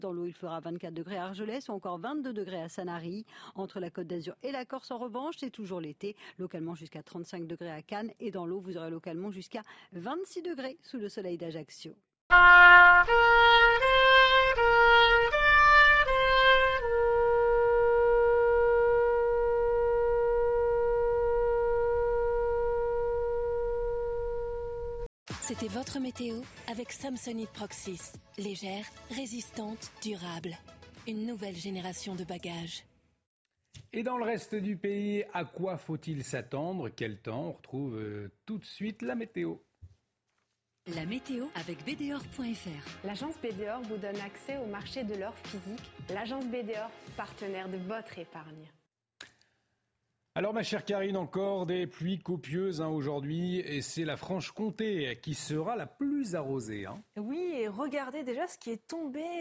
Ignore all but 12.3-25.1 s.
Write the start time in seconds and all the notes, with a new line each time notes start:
12.30 F4
13.07 A#4
13.80 C5
14.56 A#4
15.31 D5
16.06 C5
16.80 A#4